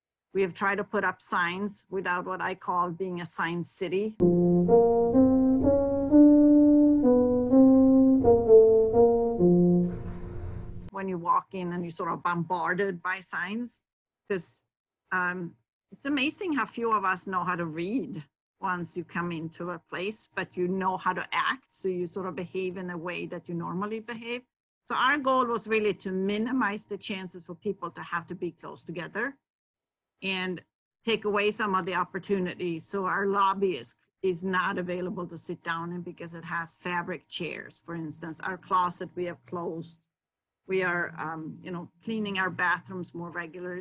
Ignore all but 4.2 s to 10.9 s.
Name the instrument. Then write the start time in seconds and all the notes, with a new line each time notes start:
tuba
4.20 F3
4.68 A#3
5.13 C4
5.63 C#4
6.10 D4
7.03 B3
7.50 C4
8.23 A#3
8.46 A3
8.92 A#3
9.38 F3